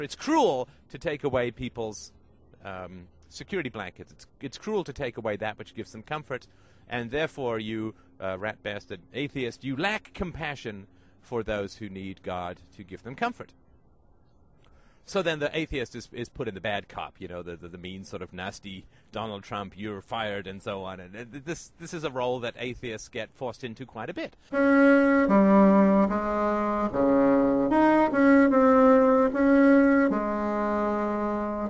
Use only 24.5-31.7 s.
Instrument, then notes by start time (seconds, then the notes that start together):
bassoon
24.52 C#4
25.27 G3
26.08 G#3
26.92 C#3
27.70 D#4
28.11 C#4
28.50 C4
29.33 C#4
30.10 G#3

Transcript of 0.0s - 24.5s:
It's cruel to take away people's um, security blankets. It's, it's cruel to take away that which gives them comfort, and therefore, you uh, rat bastard atheist, you lack compassion for those who need God to give them comfort. So then the atheist is, is put in the bad cop, you know, the, the, the mean sort of nasty Donald Trump, you're fired, and so on. And this this is a role that atheists get forced into quite a bit.